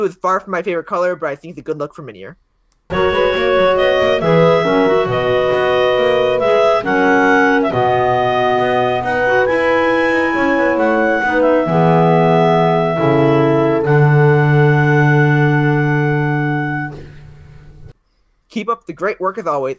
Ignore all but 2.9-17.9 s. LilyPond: <<
  \new Staff \with { instrumentName = "clarinet" } { \time 4/4 \tempo 4 = 137 cis''2 dis''4 e''4~ | e''4 dis''2. | e''4 fis''4.~ fis''16 e''16 dis''4~ | dis''2 fis''4 gis''4~ |
gis''2 fis''4. e''8~ | e''1~ | e''4 fis''2.~ | fis''1 | }
  \new Staff \with { instrumentName = "horn" } { \time 4/4 ais'8 b'8 cis''2 b'4 | ais'4 b'2.~ | b'4 ais'2 fis'4~ | fis'2 b'2~ |
b'4 cis''2 b'4 | gis'2. a'4~ | a'1~ | a'1 | }
  \new Staff \with { instrumentName = "clarinet" } { \time 4/4 fis'2. gis'4 | cis'8 fis'2.~ fis'8 | gis'4 cis'2 b4~ | b2~ b8 fis'8 e'4~ |
e'2. dis'4 | b2. e'4~ | e'4 d'2.~ | d'1 | }
  \new Staff \with { instrumentName = "double bass" } { \time 4/4 fis8 gis8 ais8 fis8 b8 ais8 e4 | fis4 b,4 b4 ais4 | gis4 fis2 b,4~ | b,4 b4 dis'4 e'4~ |
e'8 dis'8 cis'8 b8 a4 b4 | e2. cis4~ | cis4 d2.~ | d1 | }
>>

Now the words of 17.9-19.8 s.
Keep up the great work as always,